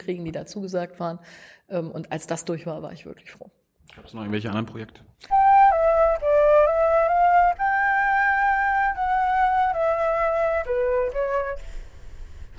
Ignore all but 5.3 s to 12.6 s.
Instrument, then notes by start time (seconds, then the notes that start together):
flute
5.30 G5
5.71 E5
6.21 D5
6.66 E5
7.08 F5
7.58 G5
8.95 F#5
9.73 E5
10.65 B4
11.13 C#5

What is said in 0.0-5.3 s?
kriegen, die dazu gesagt waren. Ähm, und als das durch war, war ich wirklich froh. Gab es noch irgendwelche anderen Projekte?